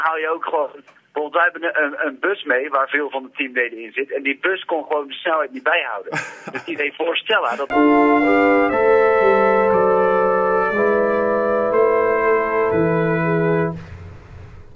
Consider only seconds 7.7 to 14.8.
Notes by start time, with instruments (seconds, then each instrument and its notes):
7.70 tuba D4, trombone F4, horn A4, trumpet F5
8.20 trombone G4, horn B4
8.69 tuba A3, trombone A4, horn C5, trumpet E5
9.20 tuba G3
9.72 tuba F#3, trumpet D5
10.71 tuba G#3, trombone E4, horn B4
11.70 tuba A3, trumpet C5
12.23 horn A4
12.71 tuba E3, trumpet B4
13.23 horn G#4